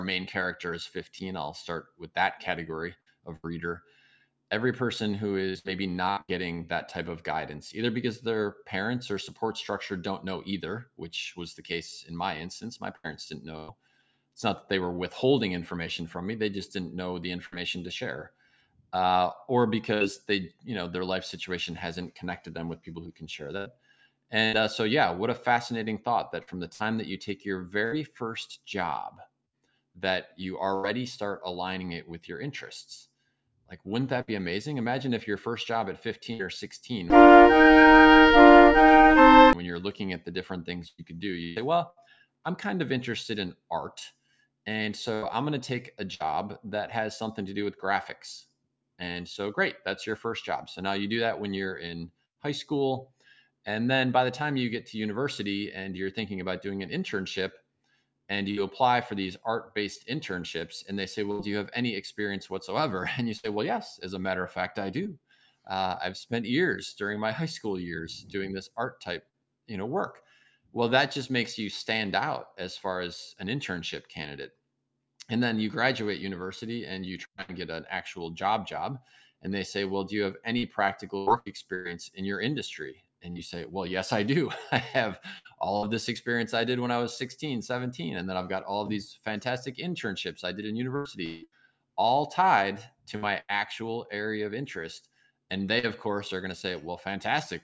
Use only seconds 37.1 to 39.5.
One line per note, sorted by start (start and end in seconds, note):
37.10 37.49 D4
37.10 37.51 F4
37.10 39.15 A#4
37.10 37.48 F5
37.48 38.31 D#4
37.48 38.33 D#4
37.48 38.30 G5
38.32 38.74 D4
38.32 38.71 F4
38.32 38.73 F5
38.71 39.53 D#4
38.71 39.16 D#4
38.71 39.14 G5
39.15 39.53 C4
39.15 39.53 C5
39.15 39.53 A5